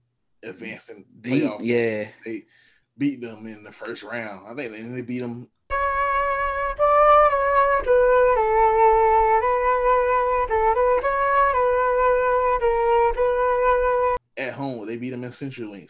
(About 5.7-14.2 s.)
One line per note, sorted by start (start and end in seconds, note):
5.70 6.76 C#5
6.78 7.29 D5
7.29 7.82 C#5
7.85 8.35 B4
8.35 9.40 A4
9.40 10.46 B4
10.49 10.74 A4
10.74 11.00 B4
11.02 11.53 C#5
11.53 12.59 B4
12.60 13.13 A#4
13.15 14.17 B4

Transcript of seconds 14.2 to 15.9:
at home. They beat them in CenturyLink.